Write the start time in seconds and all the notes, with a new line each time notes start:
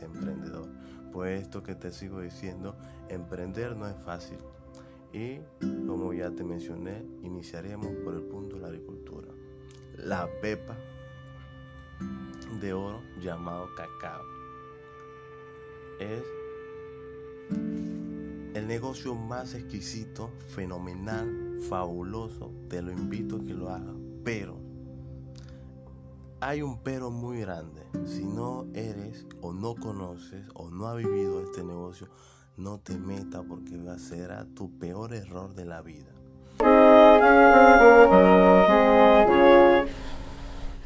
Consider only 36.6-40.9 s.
36.60 C4 D#4 G#4 D#5
37.19 C#4 F5
37.51 C4
37.78 A#3 A#4
38.09 F#3 D#5
38.66 G#3 C4 G#4
39.25 C#3 F4 C#5